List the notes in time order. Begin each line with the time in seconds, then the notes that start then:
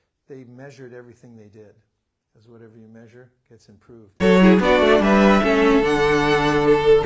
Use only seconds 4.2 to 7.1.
4.20 F#3 F#4 A4 C#5
4.40 E4 G#4
4.60 B3 D4 F#4 D5
4.80 A3
4.99 G3 B4 E5
5.42 A3 C#4 A4
5.81 D3 D4 F#5
6.66 A4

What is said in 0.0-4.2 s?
they measured everything they did. As whatever you measure gets improved.